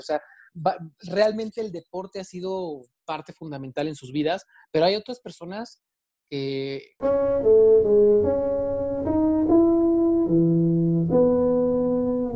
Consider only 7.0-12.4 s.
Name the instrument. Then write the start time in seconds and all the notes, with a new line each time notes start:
tuba
7.01 C#4
7.43 A3
7.83 G#3
8.23 C#4
9.05 D#4
9.49 E4
10.26 E3
11.11 B3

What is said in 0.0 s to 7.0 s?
sea, realmente el deporte ha sido parte fundamental en sus vidas, pero hay otras personas que